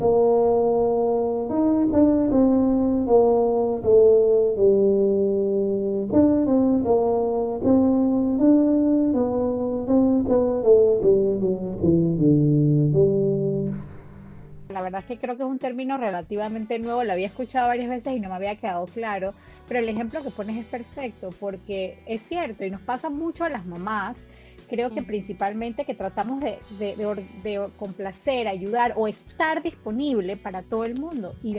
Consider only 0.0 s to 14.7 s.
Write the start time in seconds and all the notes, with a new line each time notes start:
0.00 A#3
1.49 D#4
1.92 D4
2.31 C4
3.07 A#3
3.83 A3
4.56 G3
6.12 D4
6.46 C4
6.85 A#3
7.64 C4
8.38 D4
9.13 B3
9.87 C4
10.28 B3
10.63 A3
11.02 G3
11.40 F#3
11.82 E3
12.17 D3
12.93 G3